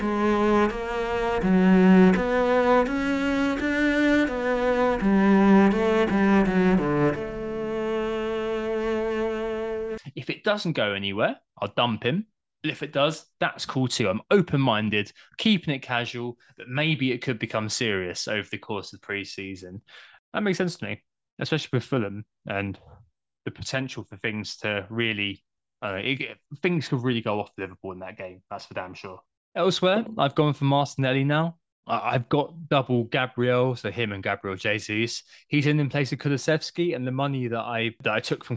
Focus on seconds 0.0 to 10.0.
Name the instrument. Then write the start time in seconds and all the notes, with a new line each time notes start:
cello
0.00 G#3
0.70 A#3
1.42 F#3
2.16 B3
2.86 C#4
3.59 D4
4.28 B3
5.01 G3
5.71 A3
6.10 G3
6.46 F#3
6.78 D3
7.14 A3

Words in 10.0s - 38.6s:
If it doesn't go anywhere, I'll dump him. But if it does, that's cool too. I'm open minded, keeping it casual, but maybe it could become serious over the course of the preseason. That makes sense to me, especially with Fulham and the potential for things to really, uh, it, things could really go off Liverpool in that game. That's for damn sure. Elsewhere, I've gone for Martinelli now. I've got double Gabriel, so him and Gabriel Jesus. He's in in place of Kulusevski, and the money that I that I took from